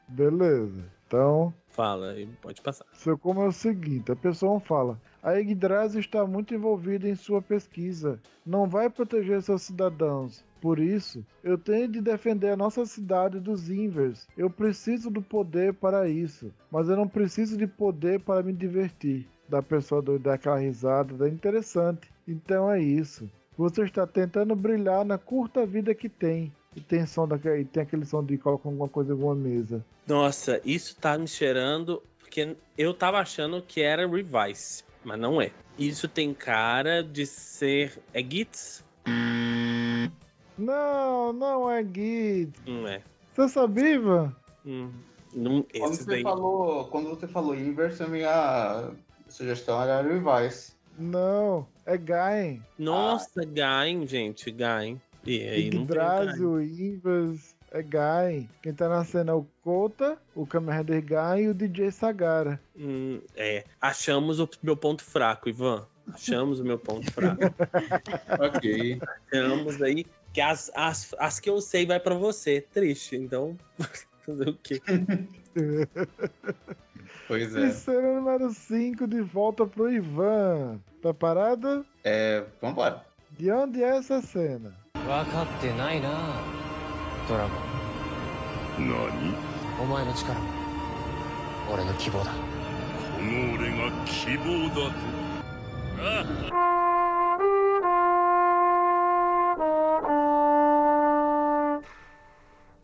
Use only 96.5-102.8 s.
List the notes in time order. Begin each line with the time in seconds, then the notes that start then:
96.50 F4
97.39 G4
97.82 F4
99.58 D#4
100.06 D4